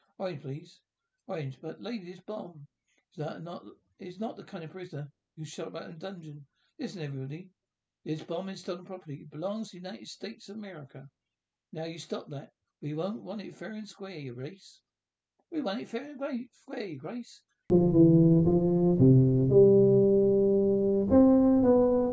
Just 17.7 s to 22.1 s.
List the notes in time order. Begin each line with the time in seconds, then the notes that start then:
17.70 F3
17.92 E3
18.45 F3
18.99 C3
19.49 G3
21.10 C4
21.63 B3